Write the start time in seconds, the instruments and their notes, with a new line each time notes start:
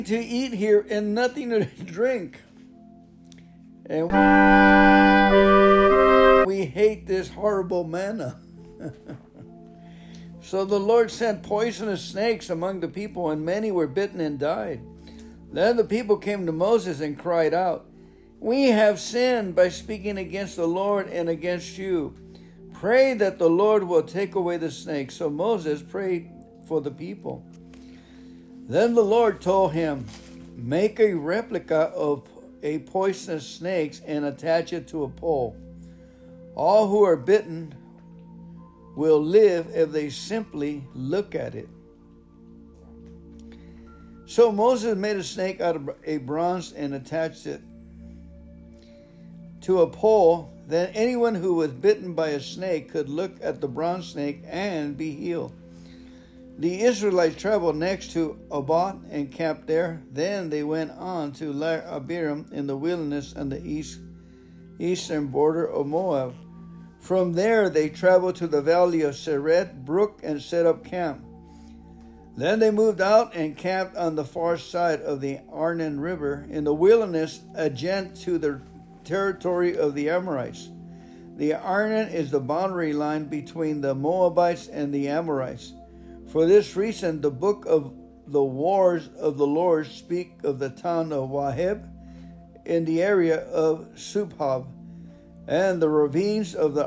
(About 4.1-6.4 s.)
4.10 bassoon G3, clarinet D4, oboe B4, flute G5
5.29 clarinet G4, flute D5
5.88 bassoon C4, oboe C5, flute D#5